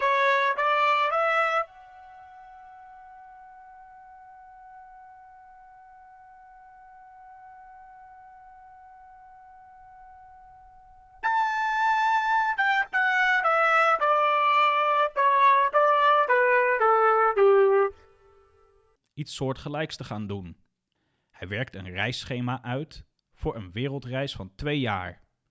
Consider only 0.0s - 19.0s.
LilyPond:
\new Staff \with { instrumentName = "trumpet" } { \time 4/4 \tempo 4 = 107 cis''4 d''4 e''4 fis''4~ | fis''1~ | fis''1~ | fis''1~ |
fis''1 | a''2~ a''8 g''8 fis''4 | e''4 d''2 cis''4 | d''4 b'4 a'4 g'4 | }